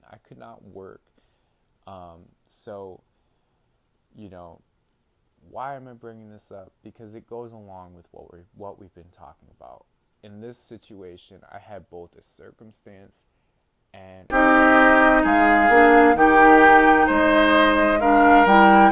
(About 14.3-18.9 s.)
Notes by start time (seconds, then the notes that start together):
14.30 C4 D#4 G4 D#5
15.23 G#3 G#4 F5
15.68 A#3 D4
16.14 D#3 D#4 G4 G5
17.06 G#3 C5 D#5
18.00 D4 A#4 F5
18.45 G3 E4 G5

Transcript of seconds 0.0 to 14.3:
I could not work. Um, so, you know, why am I bringing this up? Because it goes along with what we what we've been talking about. In this situation, I had both a circumstance and